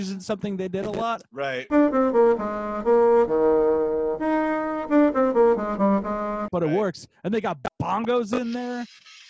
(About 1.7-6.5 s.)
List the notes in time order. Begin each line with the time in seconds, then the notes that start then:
1.70 D4
1.91 C4
2.12 A#3
2.38 G#3
2.84 A#3
3.27 D#3
4.19 D#4
4.89 D4
5.14 C4
5.33 A#3
5.55 G#3
5.77 G3
6.03 G#3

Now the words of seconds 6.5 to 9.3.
but it works. And they got bongos in there.